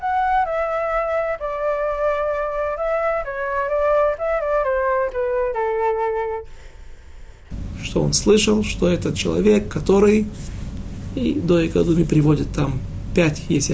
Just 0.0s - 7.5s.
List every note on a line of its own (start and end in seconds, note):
0.00 0.45 F#5
0.45 1.38 E5
1.39 2.77 D5
2.77 3.23 E5
3.25 3.68 C#5
3.68 4.15 D5
4.18 4.40 E5
4.40 4.63 D5
4.63 5.10 C5
5.12 5.53 B4
5.53 6.46 A4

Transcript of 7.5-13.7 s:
Что он слышал, что это человек, который, и до Эка Адуми приводит там пять, если